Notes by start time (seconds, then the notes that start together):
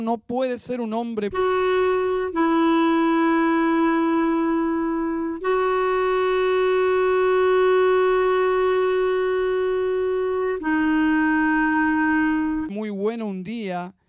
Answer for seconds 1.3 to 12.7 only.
1.32 F#4
2.32 E4
5.41 F#4
10.60 D#4